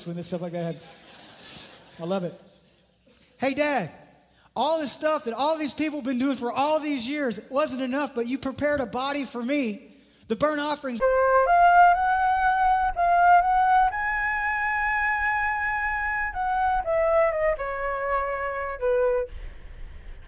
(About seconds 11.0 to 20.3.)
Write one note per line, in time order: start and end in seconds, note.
11.00 11.46 C5
11.46 11.94 F5
11.94 12.91 F#5
12.96 13.41 F5
13.41 13.90 F#5
13.90 16.33 G#5
16.33 16.82 F#5
16.84 17.31 E5
17.31 17.55 D#5
17.57 18.79 C#5
18.79 19.27 B4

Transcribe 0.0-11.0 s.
when this stuff like that happens. I love it. Hey, Dad, all this stuff that all these people have been doing for all these years wasn't enough, but you prepared a body for me. The burnt offerings